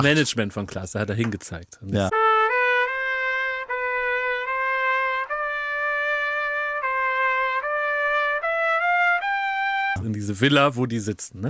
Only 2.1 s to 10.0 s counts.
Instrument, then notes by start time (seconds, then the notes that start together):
trumpet
2.11 A4
2.49 B4
2.86 C5
3.68 B4
4.46 C5
5.29 D5
6.82 C5
7.62 D5
8.42 E5
8.80 F5
9.21 G5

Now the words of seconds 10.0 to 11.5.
In diese Villa, wo die sitzen. Ne?